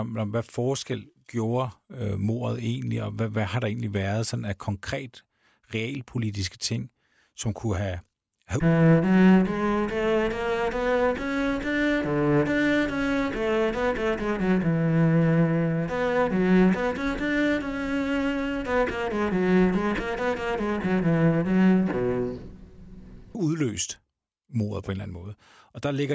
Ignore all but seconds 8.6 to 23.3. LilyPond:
\new Staff \with { instrumentName = "cello" } { \time 4/4 \tempo 4 = 140 e4 fis4 gis4 a4 | ais4 b4 cis'4 d'4 | d4 d'4 cis'4 a4 | b8 a8 gis8 fis8 e2~ |
e4 b4 fis4 b8 cis'8 | d'4 cis'2~ cis'8 b8 | ais8 gis8 fis4 gis8 ais8 b8 ais8 | gis8 fis8 e4 fis4 b,4 | }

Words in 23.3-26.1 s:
udløst mordet på en eller anden måde. Og der ligger